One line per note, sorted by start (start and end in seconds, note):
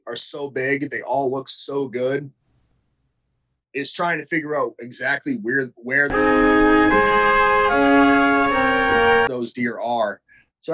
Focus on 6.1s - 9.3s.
6.10 6.90 C4
6.10 6.91 D#4
6.10 6.90 G#4
6.10 7.68 G#5
6.90 7.71 G#3
6.90 8.50 G#4
6.90 7.69 C5
7.68 8.49 C#4
7.68 9.27 C#5
7.68 8.48 F5
8.49 8.89 C4
8.49 9.27 A#4
8.49 9.27 G5
8.91 9.27 A#3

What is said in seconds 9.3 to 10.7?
those deer are. So